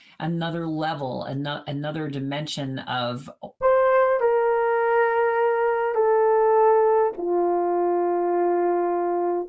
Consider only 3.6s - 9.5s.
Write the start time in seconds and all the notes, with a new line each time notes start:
3.61 C5
4.20 A#4
5.94 A4
7.17 F4